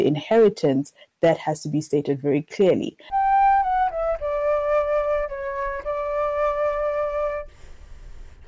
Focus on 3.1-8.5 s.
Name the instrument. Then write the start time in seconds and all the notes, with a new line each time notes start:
flute
3.10 G5
3.62 F#5
3.90 E5
4.20 D5
5.28 C#5
5.84 D5